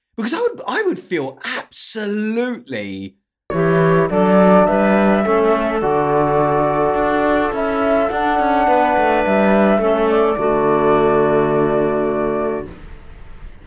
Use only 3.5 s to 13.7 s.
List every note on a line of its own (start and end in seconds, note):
3.50 4.09 E3
3.50 4.09 E4
3.50 4.09 G4
3.50 4.07 C#5
4.09 4.67 F#3
4.09 5.24 D4
4.09 4.67 A4
4.09 4.66 D5
4.66 5.25 G3
4.66 5.24 B4
4.66 5.80 E5
5.24 5.82 A3
5.24 5.81 C#4
5.24 8.67 A4
5.81 6.93 D3
5.81 7.52 F#4
5.81 7.53 D5
6.93 7.51 D4
7.51 8.09 C#4
7.51 8.10 E4
7.51 8.09 E5
8.09 9.79 D4
8.09 8.39 D4
8.09 9.23 F#5
8.39 8.67 C#4
8.67 8.96 B3
8.67 9.80 B4
8.97 9.25 A3
9.25 9.78 G3
9.25 10.10 E5
9.78 10.35 A3
9.78 10.36 C#4
9.78 10.37 A4
10.10 12.67 D5
10.36 12.66 D3
10.36 12.64 A3
10.36 12.67 F#4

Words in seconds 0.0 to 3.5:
because I would I would feel absolutely